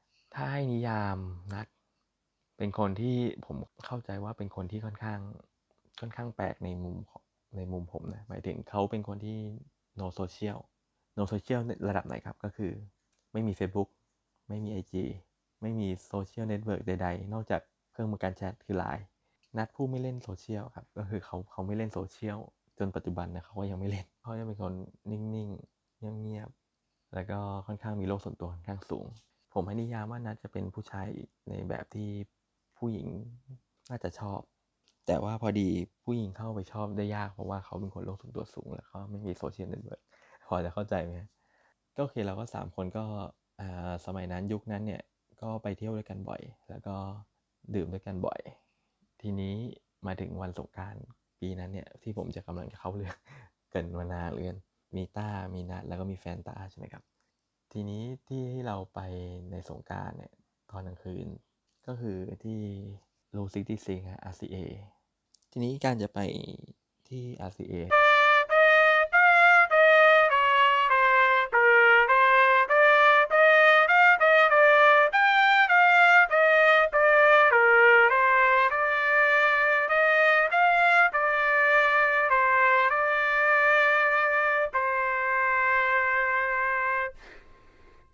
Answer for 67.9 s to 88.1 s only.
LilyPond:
\new Staff \with { instrumentName = "trumpet" } { \time 4/4 \tempo 4 = 100 d''4 dis''4 f''4 dis''4 | cis''4 c''4 ais'4 c''4 | d''4 dis''4 f''8 dis''8 d''4 | g''4 f''4 dis''4 d''4 |
ais'4 c''4 d''2 | dis''4 f''4 d''2 | c''4 d''2. | c''1 | }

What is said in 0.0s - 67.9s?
ถ้าให้นิยามนัทเป็นคนที่ผมเข้าใจว่าเป็นคนที่ค่อนข้างค่อนข้างแปลกในมุมของในมุมผมนะหมายถึงเขาเป็นคนที่ no social no social ระดับไหนครับก็คือ ไม่มี Facebook ไม่มี IG ไม่มี social network ใดๆ นอกจากเครื่องมือการแชทคือไลน์ นัทผู้ไม่เล่นโซเชียลครับ ก็คือเขาเขาไม่เล่นโซเชียลจนปัจจุบันนะเขาก็ยังไม่เล่นเขาจะเป็นคนนิ่งๆ เงียบๆ แล้วก็ค่อนข้างมีโลกส่วนตัวค่อนข้างสูงผมให้นิยามว่านัทจะเป็นผู้ชายในแบบที่ผู้หญิงน่าจะชอบแต่ว่าพอดี ผู้หญิงเข้าไปชอบได้ยากเพราะว่าเขาเป็นคนโลกส่วนตัวสูง แล้วก็ไม่มี social network พอจะเข้าใจไหมก็โอเคเราก็สามคนก็สมัยนั้นยุคนั้นเนี่ยก็ไปเที่ยวด้วยกันบ่อย แล้วก็ดื่มด้วยกันบ่อยทีนี้มาถึงวันสงกรานต์ปีนั้นเนี่ยที่ผมจะกำลังจะเข้าเรื่องเกินมานาเรือนมีต้ามีนัดแล้วก็มีแฟนต้าใช่ไหมครับทีนี้ที่เราไปในสงกรานต์เนี่ยตอนกลางคืนก็คือที่ โลซิตี้ซิงฮะ RCA ทีนี้การจะไป ที่ RCA